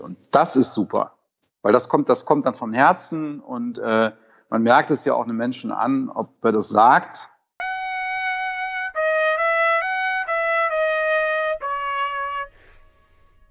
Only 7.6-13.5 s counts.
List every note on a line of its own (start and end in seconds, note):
7.60 8.93 F#5
8.94 9.37 D#5
9.37 9.81 E5
9.81 10.25 F#5
10.27 10.69 E5
10.69 11.58 D#5
11.61 12.50 C#5